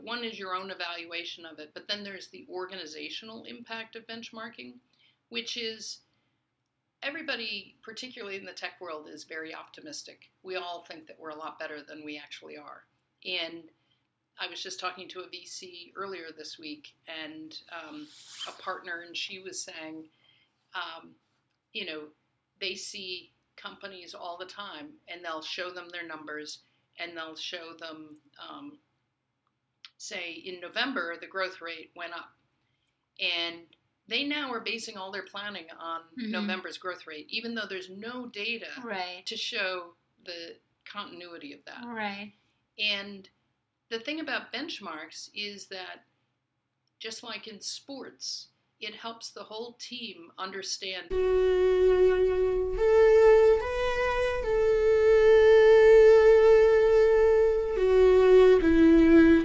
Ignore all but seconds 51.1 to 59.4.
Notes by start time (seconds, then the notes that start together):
51.10 F#4
52.77 A4
53.60 B4
54.43 A4
57.76 F#4
58.62 E4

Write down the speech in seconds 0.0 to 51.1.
One is your own evaluation of it, but then there's the organizational impact of benchmarking, which is everybody, particularly in the tech world, is very optimistic. We all think that we're a lot better than we actually are. And I was just talking to a VC earlier this week and um, a partner, and she was saying, um, you know, they see companies all the time, and they'll show them their numbers, and they'll show them, um, say, in November, the growth rate went up. And they now are basing all their planning on Mhm. November's growth rate, even though there's no data Right. to show the continuity of that. Right. And the thing about benchmarks is that just like in sports, it helps the whole team understand